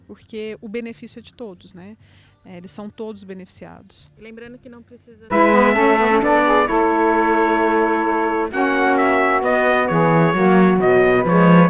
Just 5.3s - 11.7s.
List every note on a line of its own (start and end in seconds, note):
5.30 5.76 G#3
5.30 5.52 E4
5.30 5.72 B4
5.30 6.22 E5
5.52 5.74 B3
5.72 6.21 A3
5.72 5.97 C#4
5.72 6.41 A4
5.99 6.10 B3
6.10 6.20 C#4
6.20 6.68 B3
6.20 6.64 D4
6.20 6.67 D5
6.45 6.68 G#4
6.64 8.51 A3
6.64 8.48 E4
6.64 8.50 A4
6.64 8.51 C#5
8.50 9.42 A#3
8.50 9.40 C#4
8.50 9.87 F#4
8.50 8.96 F#5
8.96 9.42 E5
9.40 10.32 B3
9.40 9.88 B3
9.40 9.87 D#5
9.87 10.33 E3
9.87 10.34 G#4
9.87 10.79 C#5
10.33 10.79 F#3
10.33 10.79 A#3
10.33 11.14 F#4
10.79 11.24 B2
10.79 11.24 F#3
10.79 11.26 D#5
11.15 11.70 B4
11.24 11.70 F3
11.24 11.70 G#3
11.24 11.70 C#5